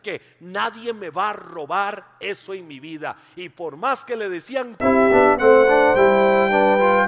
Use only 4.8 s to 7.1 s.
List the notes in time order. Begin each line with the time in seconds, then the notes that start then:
4.80 C4 E4 G4 E5
5.11 B3 D4
5.37 A3 C4 C5 F#5
5.68 D4
5.95 G3 E4 G5
6.50 D4 B4
6.79 F4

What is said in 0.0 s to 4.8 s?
que nadie me va a robar eso en mi vida. Y por más que le decían,